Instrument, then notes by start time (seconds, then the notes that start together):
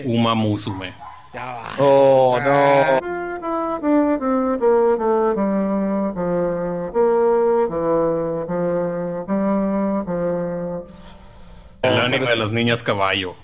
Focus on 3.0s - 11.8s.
bassoon
3.00 F4
3.41 E4
3.81 D4
4.19 C4
4.59 A#3
4.98 A3
5.34 G3
6.15 F3
6.92 A#3
7.68 E3
8.47 F3
9.26 G3
10.06 F3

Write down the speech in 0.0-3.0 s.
Uma Musume. Ya va. Oh, no.